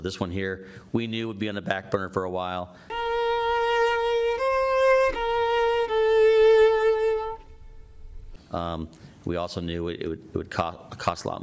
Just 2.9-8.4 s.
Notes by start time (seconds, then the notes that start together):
2.90 A#4
4.38 C5
5.14 A#4
5.88 A4